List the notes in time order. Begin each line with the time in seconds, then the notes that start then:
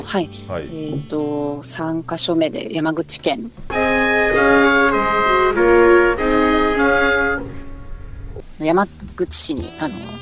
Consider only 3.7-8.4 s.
3.70 C4 G#4 D#5 G#5
4.34 C#4 F5
4.64 C#5
4.91 G#3 C5 D#5
5.25 F#4
5.54 A#3 F4 A#4 C#5
6.16 C4 D#4 G#4 D#5
6.74 C#4 F5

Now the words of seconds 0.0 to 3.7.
はい、えーと、と3か所目で山口県